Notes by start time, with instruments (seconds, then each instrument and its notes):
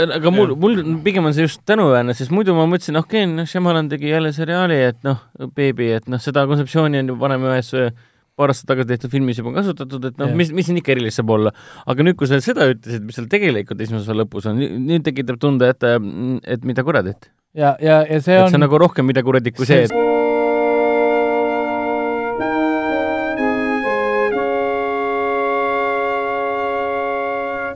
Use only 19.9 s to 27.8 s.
19.90 tuba A#3, horn D4, saxophone A#4, trumpet F5
22.35 horn D#4, tuba D#4, trumpet G5
22.88 tuba C#4
23.36 tuba C4, saxophone G#4, trumpet G#5
23.81 tuba G#3, horn G#4, saxophone C5
24.31 tuba C#4, saxophone C#5, trumpet F5